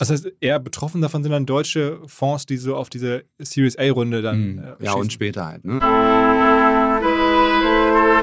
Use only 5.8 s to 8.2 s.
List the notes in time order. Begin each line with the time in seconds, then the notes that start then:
5.80 A2 C4 E4 A4
6.41 A3
6.99 G#3 E4 B4
7.61 A3 C5
7.94 A4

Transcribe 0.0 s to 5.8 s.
Das heißt, eher betroffen davon sind dann deutsche Fonds, die so auf diese Series A-Runde dann. Mhm. Äh, ja, und später halt, ne?